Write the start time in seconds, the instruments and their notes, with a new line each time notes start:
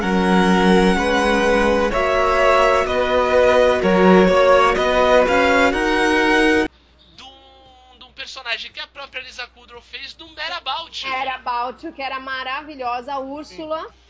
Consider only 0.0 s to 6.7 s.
0.00 cello F#3, viola C#4, violin A#4 F#5
0.95 cello G#3, violin B4
1.90 cello A#3, viola F#4, violin C#5 E5
2.85 cello B3, violin B4 D#5
3.81 cello F#3, violin A#4 C#5
4.27 cello A#3, violin C#5
4.75 cello B3, violin B4 D#5
5.27 cello C#4, violin F5
5.72 cello D#4, violin A#4 F#5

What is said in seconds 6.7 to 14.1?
de um, personagem que a própria Lisa Kudrow fez do Merabout. Era About, You, que era maravilhosa, a Úrsula,